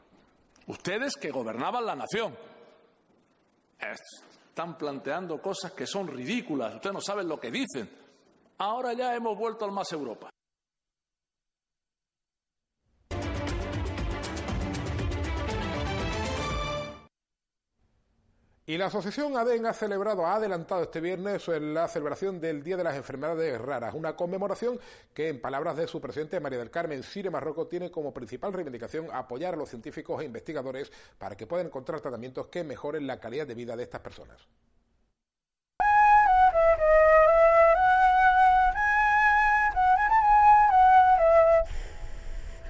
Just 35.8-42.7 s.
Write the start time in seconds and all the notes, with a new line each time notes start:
35.80 G#5
36.26 F#5
36.52 E5
36.78 D#5
37.26 E5
37.74 F#5
38.74 G#5
39.73 F#5
39.96 G#5
40.09 A5
40.21 G#5
40.70 F#5
41.18 E5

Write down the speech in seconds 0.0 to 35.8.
ustedes que gobernaban la nación, están planteando cosas que son ridículas, ustedes no saben lo que dicen. Ahora ya hemos vuelto al más Europa. Y la Asociación ADEN ha celebrado, ha adelantado este viernes la celebración del Día de las Enfermedades Raras, una conmemoración que, en palabras de su presidente María del Carmen Sire Marroco, tiene como principal reivindicación apoyar a los científicos e investigadores para que puedan encontrar tratamientos que mejoren la calidad de vida de estas personas.